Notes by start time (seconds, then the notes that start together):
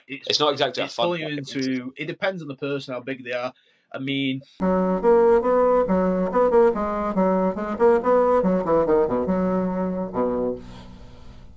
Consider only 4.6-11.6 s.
4.60 F#3
5.01 A#3
5.41 B3
5.88 F#3
6.31 B3
6.50 A#3
6.74 G#3
7.14 F#3
7.55 G#3
7.78 A#3
8.03 B3
8.42 F#3
8.64 E3
8.86 D#3
9.07 B2
9.26 F#3
10.12 B2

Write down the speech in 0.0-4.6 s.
It's, It's not exactly a fun. pulling you into. It depends on the person how big they are. I mean,